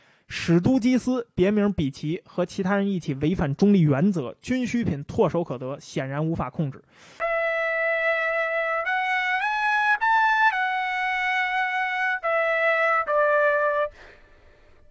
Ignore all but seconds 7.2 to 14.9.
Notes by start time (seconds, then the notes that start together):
7.20 E5
8.85 F#5
9.40 G#5
10.00 A5
10.51 F#5
12.22 E5
13.06 D5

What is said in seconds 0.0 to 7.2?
史都基斯别名比奇和其他人一起违反中立原则，军需品唾手可得，显然无法控制。